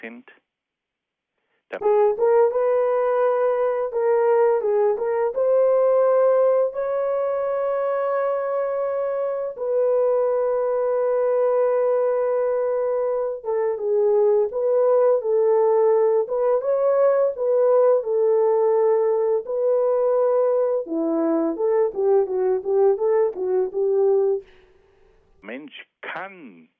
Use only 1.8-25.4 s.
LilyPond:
\new Staff \with { instrumentName = "horn" } { \time 4/4 \tempo 4 = 85 gis'8 ais'8 b'2 ais'4 | gis'8 ais'8 c''2 cis''4~ | cis''2. b'4~ | b'1~ |
b'8 a'8 gis'4 b'4 a'4~ | a'8 b'8 cis''4 b'4 a'4~ | a'4 b'2 e'4 | a'8 g'8 fis'8 g'8 a'8 fis'8 g'4 | }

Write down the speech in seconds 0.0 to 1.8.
sind. Der